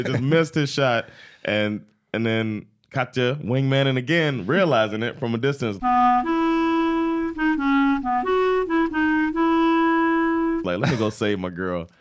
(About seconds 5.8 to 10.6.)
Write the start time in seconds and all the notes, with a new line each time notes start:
5.82 B3
6.23 E4
7.35 D#4
7.56 C#4
8.01 B3
8.23 F#4
8.66 E4
8.90 D#4
9.32 E4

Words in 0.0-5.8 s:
Just missed his shot, and and then Katya wingmaning again, realizing it from a distance.